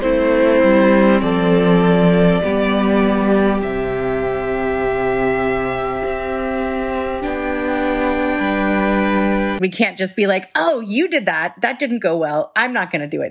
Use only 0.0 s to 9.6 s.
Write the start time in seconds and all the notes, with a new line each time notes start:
0.00 A3 C4 E4 C5
0.63 G3
1.20 F3 A4 D5
2.43 G3 B3 G4
3.61 C3 C4 E5
6.03 C4
7.21 B3 D4 G5
8.38 G3 B4